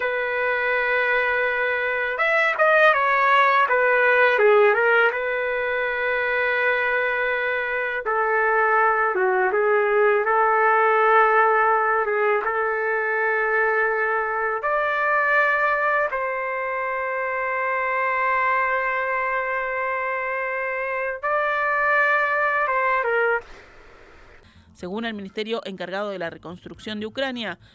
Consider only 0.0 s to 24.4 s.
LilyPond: \new Staff \with { instrumentName = "trumpet" } { \time 4/4 \tempo 4 = 82 b'2. e''8 dis''8 | cis''4 b'4 gis'8 ais'8 b'4~ | b'2. a'4~ | a'8 fis'8 gis'4 a'2~ |
a'8 gis'8 a'2. | d''2 c''2~ | c''1~ | c''4 d''2 c''8 ais'8 | }